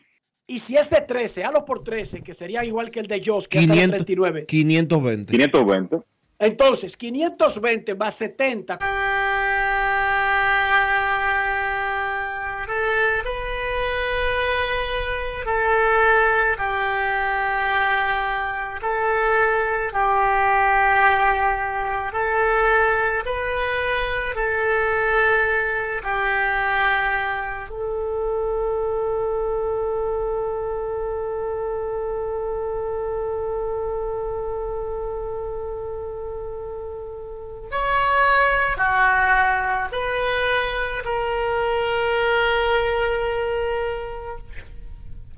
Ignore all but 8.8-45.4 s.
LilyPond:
\new Staff \with { instrumentName = "oboe" } { \time 4/4 \tempo 4 = 54 g'2.~ g'8 a'8 | b'2 a'4 g'4~ | g'4 a'4 g'2 | a'4 b'4 a'4. g'8~ |
g'4 a'2.~ | a'1~ | a'2 cis''4 fis'4 | b'4 ais'2. | }